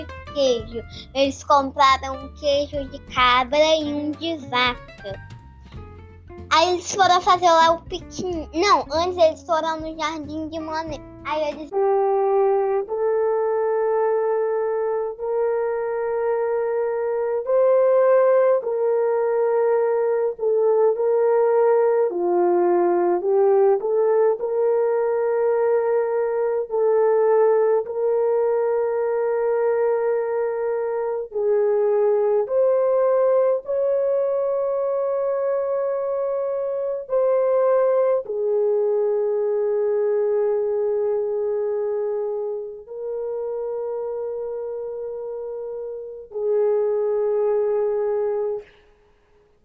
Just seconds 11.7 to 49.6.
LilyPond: \new Staff \with { instrumentName = "horn" } { \time 4/4 \tempo 4 = 52 g'4 a'2 ais'4~ | ais'4 c''4 ais'4. a'8 | ais'4 f'4 g'8 a'8 ais'4~ | ais'4 a'4 ais'2~ |
ais'4 gis'4 c''4 cis''4~ | cis''2 c''4 gis'4~ | gis'2. ais'4~ | ais'2 gis'2 | }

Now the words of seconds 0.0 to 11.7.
de queijo. Eles compraram um queijo de cabra e um de vaca. Aí eles foram fazer lá o piquenique. Não, antes eles foram no jardim de Monet. Aí eles